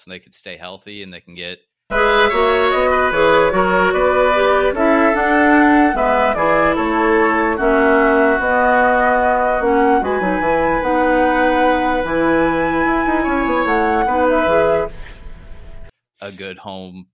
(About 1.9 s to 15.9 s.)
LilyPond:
<<
  \new Staff \with { instrumentName = "flute" } { \time 4/4 \tempo 4 = 148 e''2 dis''4 cis''4~ | cis''4 d''2 e''4 | fis''2 e''4 d''4 | cis''2 e''2 |
dis''2. fis''4 | gis''2 fis''2~ | fis''4 gis''2.~ | gis''4 fis''4. e''4. | }
  \new Staff \with { instrumentName = "oboe" } { \time 4/4 b'4 cis''4. b'4. | ais'4 b'2 a'4~ | a'2 b'4 gis'4 | a'2 fis'2~ |
fis'1 | b'1~ | b'1 | cis''2 b'2 | }
  \new Staff \with { instrumentName = "clarinet" } { \time 4/4 gis'4 fis'2 gis'4 | fis'2 g'4 e'4 | d'2 b4 e'4~ | e'2 cis'2 |
b2. cis'4 | fis'8 dis'8 e'4 dis'2~ | dis'4 e'2.~ | e'2 dis'4 gis'4 | }
  \new Staff \with { instrumentName = "bassoon" } { \time 4/4 gis4 ais4 b4 e4 | fis4 b2 cis'4 | d'2 gis4 e4 | a2 ais2 |
b2. ais4 | gis8 fis8 e4 b2~ | b4 e2 e'8 dis'8 | cis'8 b8 a4 b4 e4 | }
>>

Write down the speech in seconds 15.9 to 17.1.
a good home,